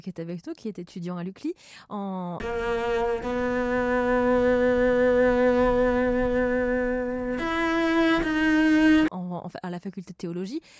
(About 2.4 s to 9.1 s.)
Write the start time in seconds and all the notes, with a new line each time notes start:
2.40 A#3
3.23 B3
7.38 E4
8.23 D#4